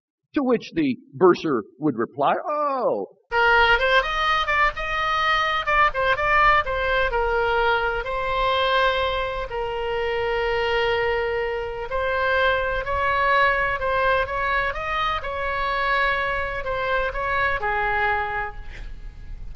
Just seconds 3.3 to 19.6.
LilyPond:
\new Staff \with { instrumentName = "oboe" } { \time 4/4 \tempo 4 = 126 ais'4 c''8 dis''4 d''8 dis''4~ | dis''4 d''8 c''8 d''4 c''4 | ais'2 c''2~ | c''4 ais'2.~ |
ais'2 c''2 | cis''2 c''4 cis''4 | dis''4 cis''2. | c''4 cis''4 gis'2 | }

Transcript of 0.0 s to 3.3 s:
To which the bursar would reply, Oh,